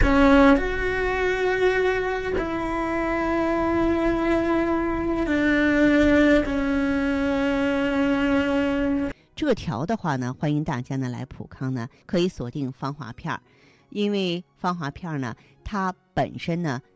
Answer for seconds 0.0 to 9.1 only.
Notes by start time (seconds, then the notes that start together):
0.02 C#4
0.56 F#4
2.37 E4
5.26 D4
6.45 C#4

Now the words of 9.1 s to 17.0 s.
这个调的话呢，欢迎大家呢来普康呢，可以锁定芳华片儿。因为芳华片儿呢，它本身呢